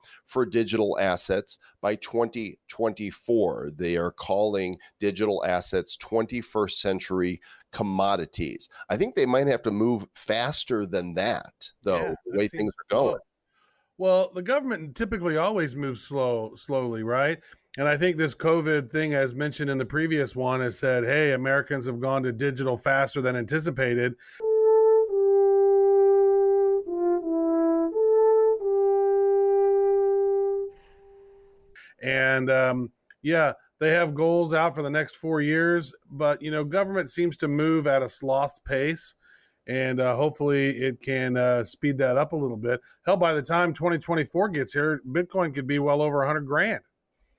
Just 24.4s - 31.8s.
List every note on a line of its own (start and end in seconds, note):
24.40 25.08 A4
25.08 26.84 G4
26.86 27.21 F4
27.21 27.91 E4
27.91 28.59 A4
28.59 30.71 G4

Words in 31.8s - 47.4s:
and um, yeah, they have goals out for the next four years. But you know, government seems to move at a sloth pace, and uh, hopefully, it can uh, speed that up a little bit. Hell, by the time 2024 gets here, Bitcoin could be well over 100 grand.